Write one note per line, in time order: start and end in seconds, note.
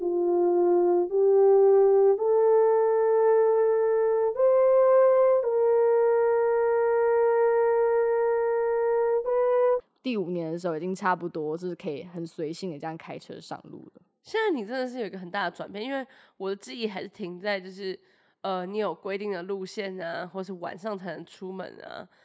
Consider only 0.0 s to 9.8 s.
0.00 1.09 F4
1.10 2.17 G4
2.17 4.35 A4
4.35 5.43 C5
5.43 9.25 A#4
9.25 9.79 B4